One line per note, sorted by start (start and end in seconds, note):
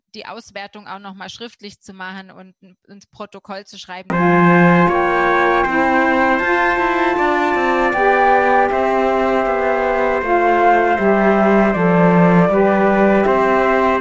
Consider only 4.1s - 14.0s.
4.10 4.86 F3
4.10 5.66 F4
4.10 4.88 C5
4.10 4.89 G#5
4.88 5.64 A#3
4.88 5.63 C#5
4.88 6.38 G5
5.63 6.39 C4
5.63 6.42 E4
5.63 7.15 C5
6.38 6.77 F4
6.38 7.94 F4
6.38 7.89 A5
6.77 7.15 E4
7.17 7.54 D4
7.17 8.69 D5
7.54 7.92 C4
7.92 8.69 B3
7.92 10.22 G4
7.92 8.68 G5
8.70 9.46 C4
8.70 12.51 C5
8.70 10.22 E5
9.46 10.21 B3
10.21 10.97 A3
10.21 10.95 F4
10.21 10.96 F5
10.95 11.75 G3
10.95 11.71 G4
10.95 11.72 E5
11.72 12.48 F3
11.72 12.49 A4
11.72 13.22 D5
12.48 13.24 G3
12.48 14.00 G4
12.48 13.26 B4
13.22 14.00 C4
13.22 14.00 C5
13.22 13.98 E5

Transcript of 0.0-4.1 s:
die Auswertung auch nochmal schriftlich zu machen und ein Protokoll zu schreiben.